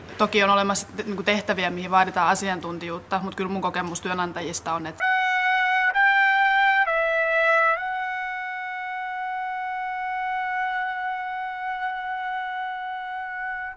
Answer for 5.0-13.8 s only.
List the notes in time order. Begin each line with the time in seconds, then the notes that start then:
5.00 F#5
5.94 G5
6.86 E5
7.76 F#5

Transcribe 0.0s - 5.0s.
toki on olemassa niin tehtäviä, mihin vaaditaan asiantuntijuutta, mutta kyllä mun kokemus työnantajista on, että